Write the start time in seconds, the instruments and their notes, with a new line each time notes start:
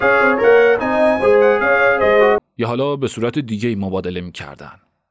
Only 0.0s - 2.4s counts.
0.00 tuba C#4, trombone G#4, horn C#5, trumpet F5
0.20 tuba C4
0.38 tuba A#3, trombone A#4, trumpet F#5
0.79 tuba C4, trombone D#4, horn D#5, trumpet G#5
1.20 tuba G#3, trombone G#4, horn C5
1.40 trumpet F#5
1.60 tuba C#4, horn C#5, trumpet F5
1.97 tuba G#3, horn C5, trumpet D#5
2.20 trombone F#4